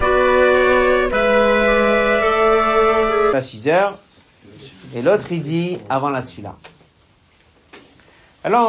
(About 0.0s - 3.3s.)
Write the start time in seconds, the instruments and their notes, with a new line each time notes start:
0.00 cello B3, clarinet F#4, viola B4, trumpet D5
0.54 viola C#5
1.09 cello G#3, viola B4, clarinet B4, trumpet E5
1.66 viola D5
2.21 cello A3, clarinet A4
3.08 clarinet G#4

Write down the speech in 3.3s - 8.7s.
à 6 heures, et l'autre il dit avant la tfila. Alors